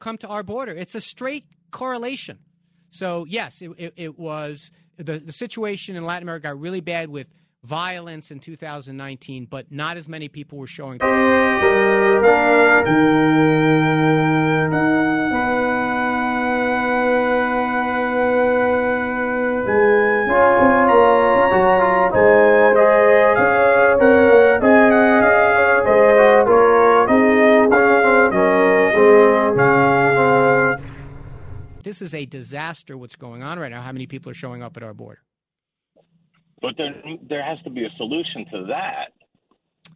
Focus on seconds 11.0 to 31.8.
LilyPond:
<<
  \new Staff \with { instrumentName = "trumpet" } { \time 4/4 \tempo 4 = 97 dis''2 f''4 g''4~ | g''2 fis''2~ | fis''1~ | fis''2 gis''2 |
ais''2 gis''4 dis''4 | f''4 fis''4 gis''8 fis''8 f''4 | dis''4 cis''4 dis''4 f''4 | dis''2 f''2 | }
  \new Staff \with { instrumentName = "horn" } { \time 4/4 c''4 ais'2.~ | ais'2. b'4~ | b'1~ | b'2. cis''4~ |
cis''2 c''2 | cis''2 dis''4. cis''8 | c''4 ais'4 gis'2 | ais'4 gis'2. | }
  \new Staff \with { instrumentName = "trombone" } { \time 4/4 g'2 d'4 dis'4~ | dis'1~ | dis'1~ | dis'2. f'4~ |
f'4 fis'8 f'8 dis'4 gis'4~ | gis'4 ais'4 gis'2~ | gis'8 fis'8 f'4 dis'4 cis'8 c'8 | cis'4 c'4 cis'4 c'4 | }
  \new Staff \with { instrumentName = "tuba" } { \time 4/4 c'4 g4 ais4 dis4~ | dis2 dis'4 b4~ | b1~ | b2 gis4 cis'8 c'8 |
ais8. cis'16 fis4 gis2 | cis'4 c'8 ais8 c'4 cis'4 | gis4 ais4 c'4 cis'4 | fis4 gis4 cis2 | }
>>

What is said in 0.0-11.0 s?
come to our border. It's a straight correlation. So yes, it, it, it was the the situation in Latin America got really bad with violence in 2019, but not as many people were showing.